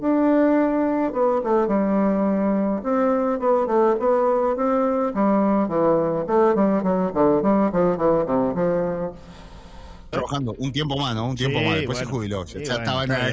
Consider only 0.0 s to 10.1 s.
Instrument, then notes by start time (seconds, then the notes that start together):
bassoon
0.00 D4
1.12 B3
1.43 A3
1.67 G3
2.83 C4
3.39 B3
3.66 A3
3.99 B3
4.56 C4
5.14 G3
5.68 E3
6.27 A3
6.55 G3
6.82 F#3
7.13 D3
7.42 G3
7.72 F3
7.97 E3
8.25 C3
8.54 F3